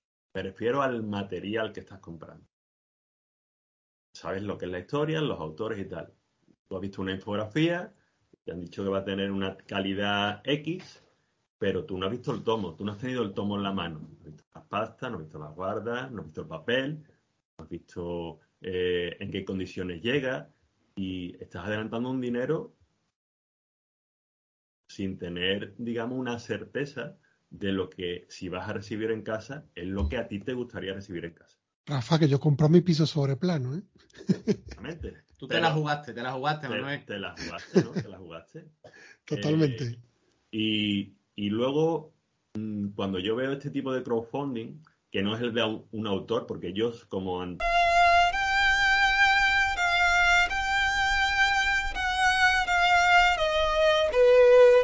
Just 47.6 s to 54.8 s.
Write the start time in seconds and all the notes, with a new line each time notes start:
47.60 F5
48.32 G5
49.76 F5
50.49 G5
51.94 F#5
52.66 F5
53.37 D#5
54.12 B4